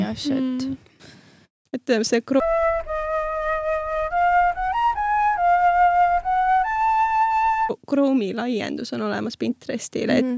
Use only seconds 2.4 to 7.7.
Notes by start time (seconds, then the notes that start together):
2.40 E5
2.85 D#5
4.10 F5
4.54 F#5
4.72 A#5
4.95 G#5
5.36 F5
6.22 F#5
6.63 A5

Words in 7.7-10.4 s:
Chrome'i laiendus on olemas Pinterestile mm, Mhm.